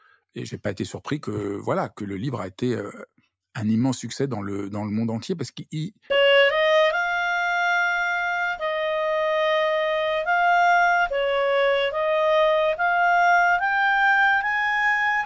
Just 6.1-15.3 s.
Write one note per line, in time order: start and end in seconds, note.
6.10 6.50 C#5
6.50 6.91 D#5
6.91 8.58 F5
8.58 10.25 D#5
10.25 11.08 F5
11.10 11.91 C#5
11.91 12.75 D#5
12.77 13.59 F5
13.59 14.42 G5
14.42 15.25 G#5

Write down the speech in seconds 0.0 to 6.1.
Et j'ai pas été surpris que, voilà, que le livre a été euh, un immense succès dans le dans le monde entier parce qu'il